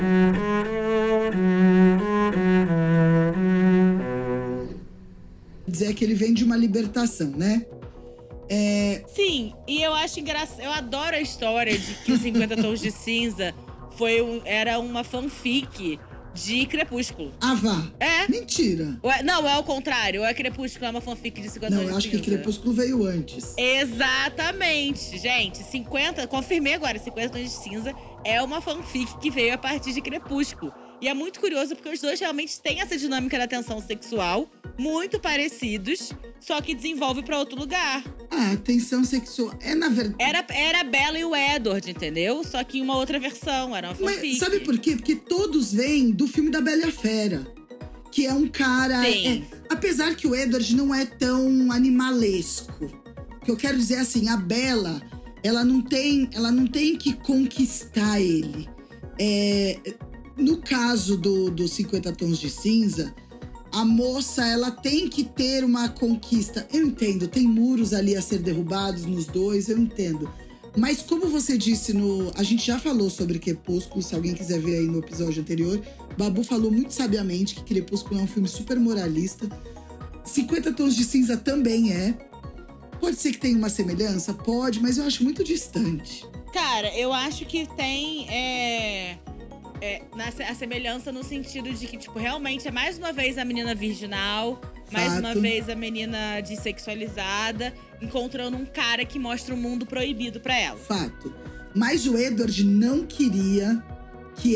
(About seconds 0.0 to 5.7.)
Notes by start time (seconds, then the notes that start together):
0.00 F#3
0.36 G#3
0.65 A3
1.33 F#3
1.98 G#3
2.35 F#3
2.66 E3
3.34 F#3
3.98 B2